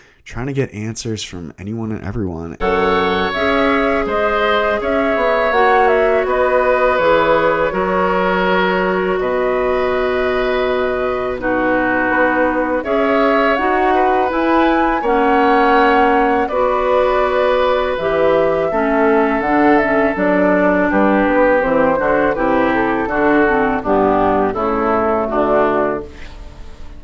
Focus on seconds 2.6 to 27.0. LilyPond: <<
  \new Staff \with { instrumentName = "flute" } { \time 4/4 \tempo 4 = 82 fis''4 e''4 dis''4 e''4 | fis''8 e''8 dis''4 cis''2~ | cis''4 dis''2. | b'2 e''4 fis''4 |
gis''4 fis''2 d''4~ | d''4 e''2 fis''8 e''8 | d''4 b'4 c''4 b'8 a'8~ | a'4 g'4 a'4 fis'4 | }
  \new Staff \with { instrumentName = "oboe" } { \time 4/4 cis''2 c''4 cis''4~ | cis''4 b'2 ais'4~ | ais'4 b'2. | fis'2 cis''4. b'8~ |
b'4 cis''2 b'4~ | b'2 a'2~ | a'4 g'4. fis'8 g'4 | fis'4 d'4 e'4 d'4 | }
  \new Staff \with { instrumentName = "clarinet" } { \time 4/4 a'4 gis'2. | fis'2 gis'4 fis'4~ | fis'1 | dis'2 gis'4 fis'4 |
e'4 cis'2 fis'4~ | fis'4 g'4 cis'4 d'8 cis'8 | d'2 c'8 d'8 e'4 | d'8 c'8 b4 a2 | }
  \new Staff \with { instrumentName = "bassoon" } { \time 4/4 fis,4 cis'4 gis4 cis'8 b8 | ais4 b4 e4 fis4~ | fis4 b,2.~ | b,4 b4 cis'4 dis'4 |
e'4 ais2 b4~ | b4 e4 a4 d4 | fis4 g8 b8 e8 d8 c4 | d4 g,4 cis4 d4 | }
>>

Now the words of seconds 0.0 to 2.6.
trying to get answers from anyone and everyone.